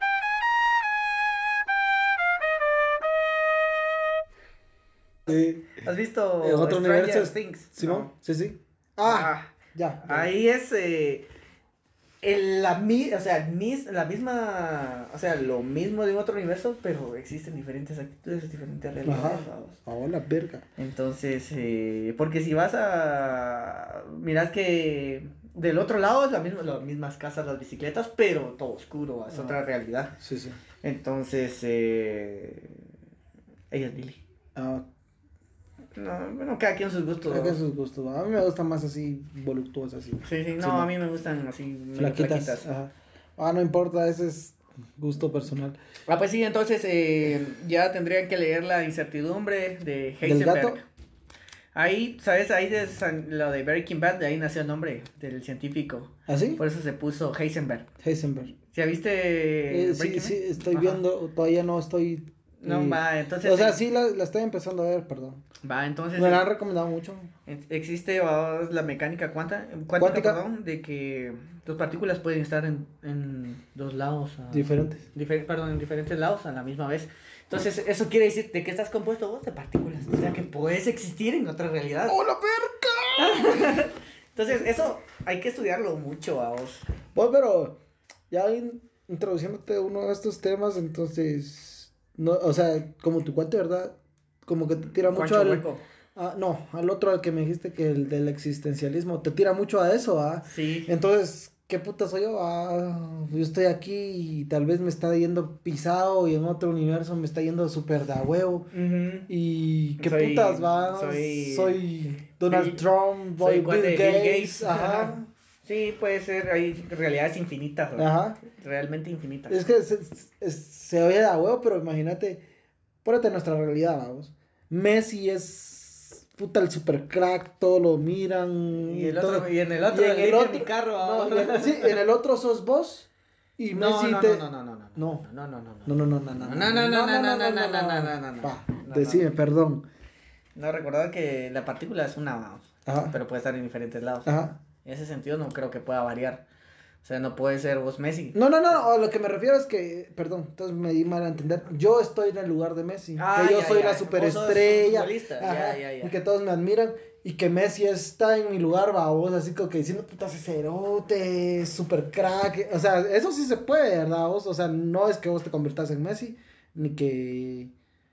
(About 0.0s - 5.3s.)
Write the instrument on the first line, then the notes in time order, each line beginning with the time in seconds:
trumpet
0.00 G5
0.21 G#5
0.41 A#5
0.82 G#5
1.66 G5
2.17 F5
2.40 D#5
2.58 D5
3.01 D#5